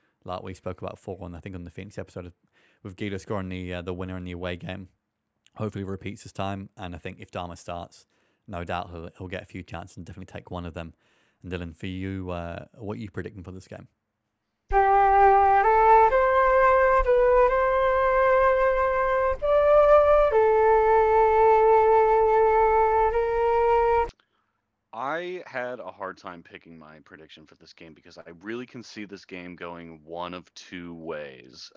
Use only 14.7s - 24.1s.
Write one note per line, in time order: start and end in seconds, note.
14.71 15.63 G4
15.63 16.10 A4
16.10 17.04 C5
17.04 17.49 B4
17.49 19.36 C5
19.41 20.31 D5
20.31 23.12 A4
23.12 24.05 A#4